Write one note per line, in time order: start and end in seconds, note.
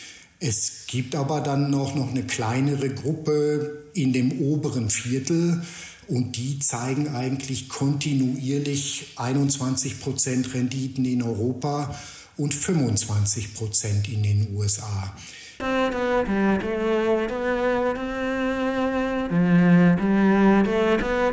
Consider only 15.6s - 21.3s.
15.60 15.92 C4
15.92 16.26 B3
16.26 16.60 G3
16.61 17.29 A3
17.29 17.96 B3
17.96 19.30 C4
19.30 19.97 F3
19.99 20.65 G3
20.65 20.99 A3
21.01 21.33 B3